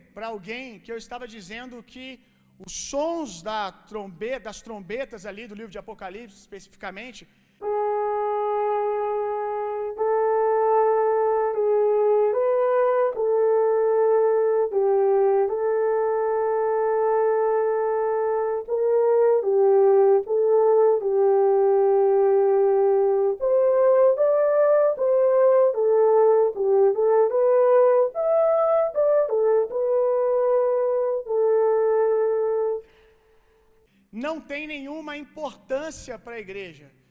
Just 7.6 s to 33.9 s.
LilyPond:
\new Staff \with { instrumentName = "horn" } { \time 4/4 \tempo 4 = 76 gis'2. a'4~ | a'4 gis'4 b'4 a'4~ | a'4 g'4 a'2~ | a'2 ais'4 g'4 |
a'4 g'2. | c''4 d''4 c''4 a'4 | g'8 a'8 b'4 e''4 d''8 a'8 | b'2 a'2 | }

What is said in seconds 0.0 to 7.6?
para alguém que eu estava dizendo que os sons da trombeta, das trombetas ali do livro de Apocalipse especificamente,